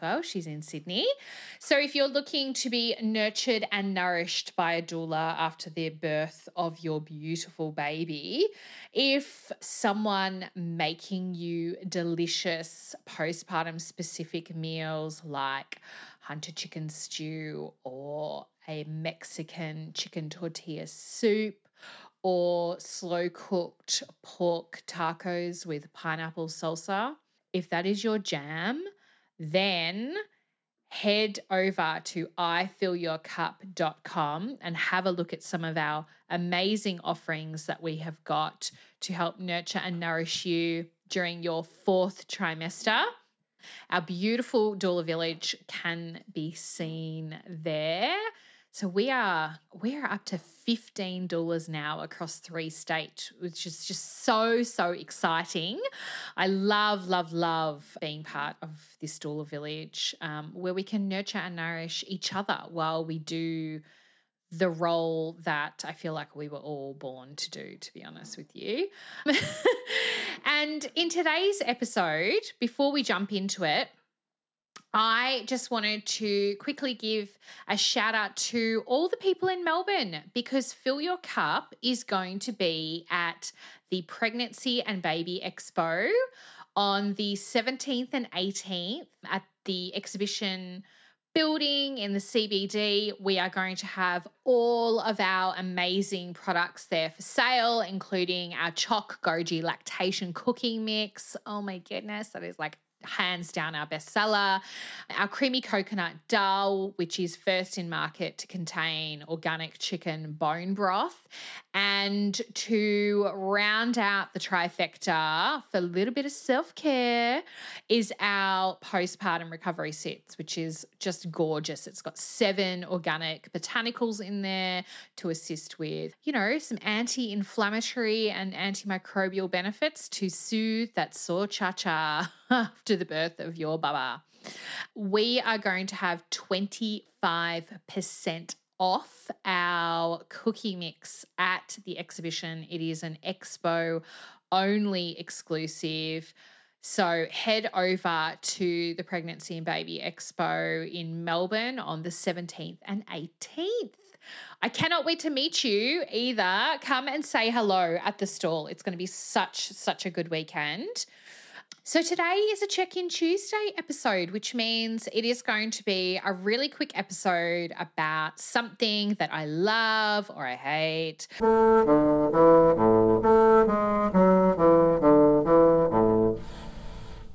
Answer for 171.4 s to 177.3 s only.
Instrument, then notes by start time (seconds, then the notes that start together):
bassoon
171.40 A3
171.85 D3
172.32 E3
172.75 A2
173.22 A3
173.66 G#3
174.12 F#3
174.56 E3
175.00 D3
175.44 E3
175.90 A2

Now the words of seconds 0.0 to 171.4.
Wales. She's in Sydney. So if you're looking to be nurtured and nourished by a doula after the birth of your beautiful baby, if someone making you delicious postpartum specific meals like hunter chicken stew or a Mexican chicken tortilla soup or slow cooked pork tacos with pineapple salsa. If that is your jam, then head over to ifillyourcup.com and have a look at some of our amazing offerings that we have got to help nurture and nourish you during your fourth trimester. Our beautiful doula village can be seen there. So we are we are up to fifteen doulas now across three states, which is just so so exciting. I love love love being part of this doula village um, where we can nurture and nourish each other while we do the role that I feel like we were all born to do, to be honest with you. and in today's episode, before we jump into it, I just wanted to quickly give a shout out to all the people in Melbourne because Fill Your Cup is going to be at the Pregnancy and Baby Expo on the 17th and 18th at the exhibition building in the CBD. We are going to have all of our amazing products there for sale, including our Choc Goji lactation cooking mix. Oh my goodness, that is like hands down our bestseller. Our creamy coconut dal, which is first in market to contain organic chicken bone broth. And to round out the trifecta for a little bit of self care is our postpartum recovery sets, which is just gorgeous. It's got seven organic botanicals in there to assist with, you know, some anti inflammatory and antimicrobial benefits to soothe that sore cha cha after the birth of your baba. We are going to have 25% off our cookie mix at the exhibition. It is an expo only exclusive. So head over to the Pregnancy and Baby Expo in Melbourne on the 17th and 18th. I cannot wait to meet you either. Come and say hello at the stall. It's going to be such, such a good weekend. So, today is a check in Tuesday episode, which means it is going to be a really quick episode about something that I love or I hate,